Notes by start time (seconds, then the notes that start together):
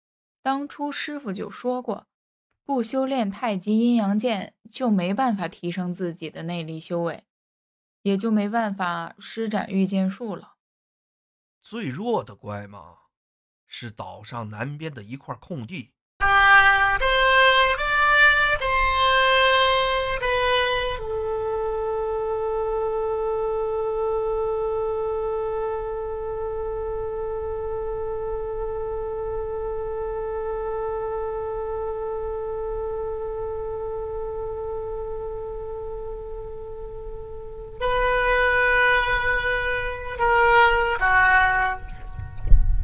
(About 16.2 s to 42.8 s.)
16.20 G4
17.00 C5
17.77 D5
18.60 C5
20.20 B4
20.99 A4
37.80 B4
40.18 A#4
40.99 F#4